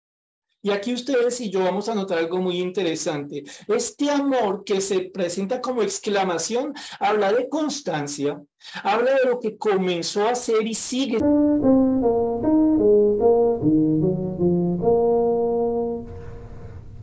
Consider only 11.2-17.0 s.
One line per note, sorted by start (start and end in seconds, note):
11.20 11.60 D4
11.62 12.02 C4
12.02 12.42 A#3
12.43 12.77 D#4
12.77 13.17 G#3
13.20 13.60 A#3
13.62 14.01 D#3
14.01 14.38 F#3
14.38 14.78 F3
14.81 16.01 A#3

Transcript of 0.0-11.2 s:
Y aquí ustedes y yo vamos a notar algo muy interesante. Este amor que se presenta como exclamación habla de constancia, habla de lo que comenzó a ser y sigue